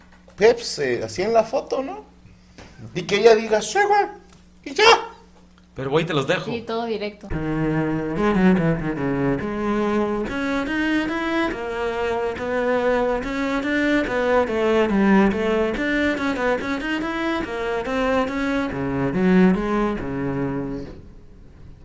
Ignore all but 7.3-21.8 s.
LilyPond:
\new Staff \with { instrumentName = "cello" } { \time 4/4 \tempo 4 = 142 dis2 gis8 fis8 e8 dis8 | cis4 gis2 cis'4 | dis'4 e'4 ais2 | b2 cis'4 d'4 |
b4 a4 g4 a4 | d'4 cis'8 b8 cis'8 dis'8 e'4 | ais4 c'4 cis'4 cis4 | fis4 gis4 cis2 | }